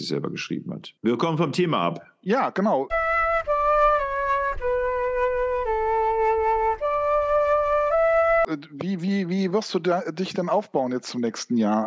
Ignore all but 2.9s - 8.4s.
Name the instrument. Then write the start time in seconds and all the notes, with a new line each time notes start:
flute
2.90 E5
3.46 D5
3.98 C#5
4.59 B4
5.65 A4
6.80 D5
7.91 E5